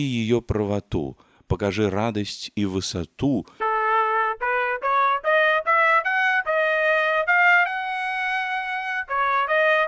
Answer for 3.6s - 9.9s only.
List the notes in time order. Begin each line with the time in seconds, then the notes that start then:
3.60 A4
4.40 B4
4.82 C#5
5.23 D#5
5.65 E5
6.04 F#5
6.45 D#5
7.26 F5
7.65 F#5
9.07 C#5
9.47 D#5